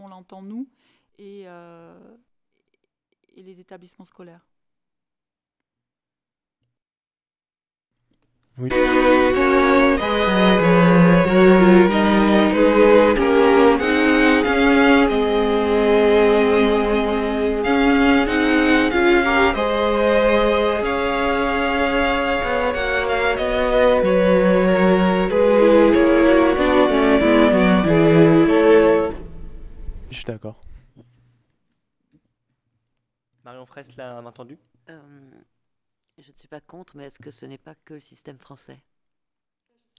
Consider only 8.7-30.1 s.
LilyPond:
<<
  \new Staff \with { instrumentName = "violin" } { \time 4/4 \tempo 4 = 94 b'4 cis''4 dis''4 cis''4~ | cis''4 dis''4 b'4 ais'4 | fis''4 f''4 dis''2~ | dis''2 f''4 fis''4 |
f''4 dis''2 f''4~ | f''2 fis''8 f''8 dis''4 | cis''2 b'4 cis''4 | d''2. cis''4 | }
  \new Staff \with { instrumentName = "violin" } { \time 4/4 fis'2 b'2 | ais'2 gis'4 g'4 | gis'1~ | gis'1~ |
gis'8 ais'8 c''2 cis''4~ | cis''2.~ cis''8 b'8~ | b'4 ais'4 gis'4. fis'8~ | fis'4 e'8 fis'8 gis'4 a'4 | }
  \new Staff \with { instrumentName = "viola" } { \time 4/4 dis'4 cis'4 gis'2 | fis'8 f'8 dis'2 cis'4 | dis'4 cis'4 c'2~ | c'2 cis'4 dis'4 |
f'8 g'8 gis'2.~ | gis'2 fis'2~ | fis'2~ fis'8 e'4. | d'8 cis'8 b4 e'2 | }
  \new Staff \with { instrumentName = "cello" } { \time 4/4 b4 ais4 gis8 fis8 f4 | fis4 g4 gis4 ais4 | c'4 cis'4 gis2~ | gis2 cis'4 c'4 |
cis'4 gis2 cis'4~ | cis'4. b8 ais4 b4 | fis2 gis4 ais4 | b8 a8 gis8 fis8 e4 a4 | }
>>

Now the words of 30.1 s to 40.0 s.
je suis d'accord. Marion Fraisse l'a entendu? Euh, je ne suis pas contre, mais est-ce que ce n'est pas que le système français?